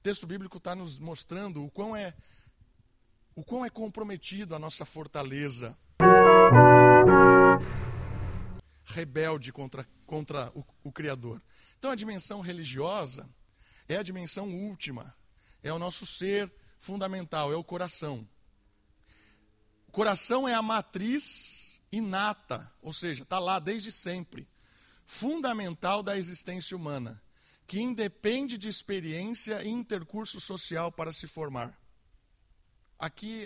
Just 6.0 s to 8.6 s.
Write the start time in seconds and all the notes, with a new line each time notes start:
6.00 F#3 F#4 A#4 C#5
6.25 E4
6.49 B2 D4 F#4 B4
7.05 F#3 C#4 A#4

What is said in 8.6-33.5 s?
rebelde contra, contra o, o Criador. Então a dimensão religiosa é a dimensão última, é o nosso ser fundamental, é o coração. O coração é a matriz inata, ou seja, está lá desde sempre, fundamental da existência humana, que independe de experiência e intercurso social para se formar. Aqui